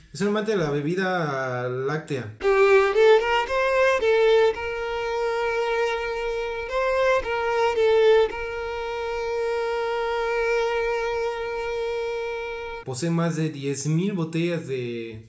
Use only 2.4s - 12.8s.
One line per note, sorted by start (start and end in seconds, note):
2.42 2.94 G4
2.94 3.19 A4
3.19 3.46 A#4
3.47 3.99 C5
3.99 4.53 A4
4.54 6.68 A#4
6.68 7.22 C5
7.23 7.75 A#4
7.75 8.29 A4
8.30 12.83 A#4